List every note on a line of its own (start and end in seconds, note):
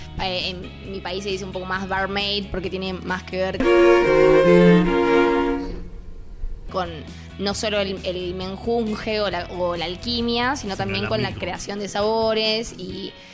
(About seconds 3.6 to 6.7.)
3.60 4.01 A#3
3.60 4.04 F4
3.60 4.44 A#4
3.60 4.03 C#5
4.03 4.44 D#3
4.03 4.43 F#4
4.03 4.83 C5
4.43 4.85 F3
4.43 4.63 F4
4.43 4.84 A4
4.66 4.86 D#4
4.83 5.69 A#3
4.83 5.68 C#4
4.83 5.66 F4
4.83 5.66 A#4